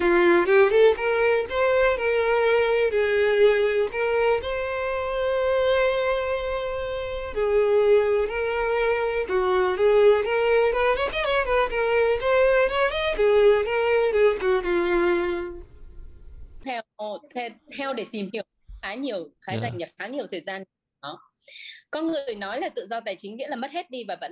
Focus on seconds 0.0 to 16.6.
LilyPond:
\new Staff \with { instrumentName = "violin" } { \time 4/4 \tempo 4 = 123 f'4 g'8 a'8 ais'4 c''4 | ais'2 gis'2 | ais'4 c''2.~ | c''2. gis'4~ |
gis'4 ais'2 fis'4 | gis'4 ais'4 b'8 cis''16 dis''16 cis''8 b'8 | ais'4 c''4 cis''8 dis''8 gis'4 | ais'4 gis'8 fis'8 f'2 | }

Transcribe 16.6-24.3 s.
theo theo, theo để tìm hiểu khá nhiều khá yeah. Dạ. dành khá nhiều thời gian đó có người nói là tự do tài chính nghĩa là mất hết đi và vẫn